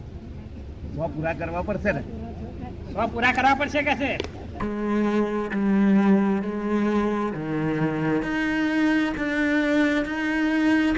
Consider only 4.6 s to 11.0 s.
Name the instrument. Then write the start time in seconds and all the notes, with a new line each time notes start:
cello
4.60 G#3
5.51 G3
6.41 G#3
7.32 D#3
8.22 D#4
9.17 D4
10.05 D#4